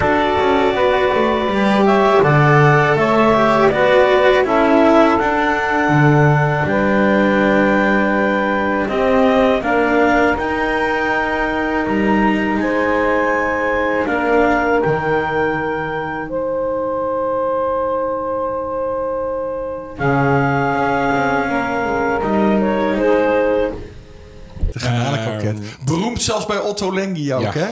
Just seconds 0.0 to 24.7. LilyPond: <<
  \new Staff \with { instrumentName = "clarinet" } { \time 4/4 \tempo 4 = 81 d''2~ d''8 e''8 fis''4 | e''4 d''4 e''4 fis''4~ | fis''4 g''2. | dis''4 f''4 g''2 |
ais''4 gis''2 f''4 | g''2 gis''2~ | gis''2. f''4~ | f''2 dis''8 cis''8 c''4 | }
  \new Staff \with { instrumentName = "saxophone" } { \time 4/4 a'4 b'4. cis''8 d''4 | cis''4 b'4 a'2~ | a'4 b'2. | g'4 ais'2.~ |
ais'4 c''2 ais'4~ | ais'2 c''2~ | c''2. gis'4~ | gis'4 ais'2 gis'4 | }
  \new Staff \with { instrumentName = "cello" } { \time 4/4 fis'2 g'4 a'4~ | a'8 g'8 fis'4 e'4 d'4~ | d'1 | c'4 d'4 dis'2~ |
dis'2. d'4 | dis'1~ | dis'2. cis'4~ | cis'2 dis'2 | }
  \new Staff \with { instrumentName = "double bass" } { \time 4/4 d'8 cis'8 b8 a8 g4 d4 | a4 b4 cis'4 d'4 | d4 g2. | c'4 ais4 dis'2 |
g4 gis2 ais4 | dis2 gis2~ | gis2. cis4 | cis'8 c'8 ais8 gis8 g4 gis4 | }
>>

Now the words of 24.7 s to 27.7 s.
De garnalenkroket. Beroemd zelfs bij Otto Lengi ook, Ja, hè?